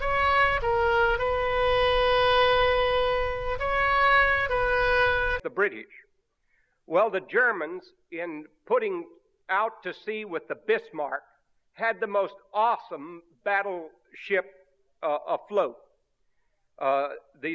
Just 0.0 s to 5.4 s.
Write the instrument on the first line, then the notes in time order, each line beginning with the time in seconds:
oboe
0.00 C#5
0.62 A#4
1.18 B4
3.59 C#5
4.49 B4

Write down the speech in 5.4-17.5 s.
the British. Well, the Germans, in putting out to sea with the Bismarck, had the most awesome battleship uh, afloat. Uh, the